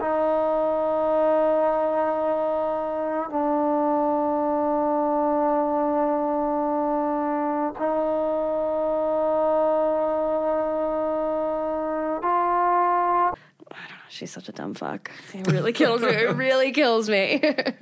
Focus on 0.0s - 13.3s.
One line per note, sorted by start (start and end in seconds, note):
0.00 3.29 D#4
3.29 7.74 D4
7.78 12.22 D#4
12.22 13.33 F4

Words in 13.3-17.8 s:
I don't know. She's such a dumb fuck. It really kills me. It really kills me.